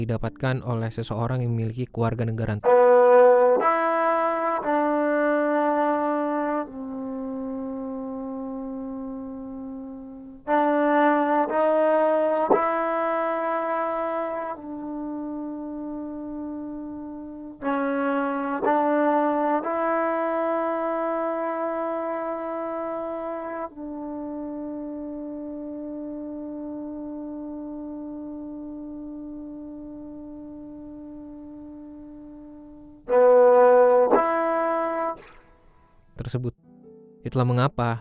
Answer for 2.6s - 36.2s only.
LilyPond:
\new Staff \with { instrumentName = "trombone" } { \time 4/4 \tempo 4 = 59 b4 e'4 d'2 | c'2.~ c'8. d'16~ | d'8. dis'4 e'2 d'16~ | d'2~ d'8. cis'4 d'16~ |
d'8. e'2.~ e'16~ | e'8. d'2.~ d'16~ | d'1~ | d'2 b4 e'4 | }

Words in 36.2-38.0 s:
tersebut. Itulah mengapa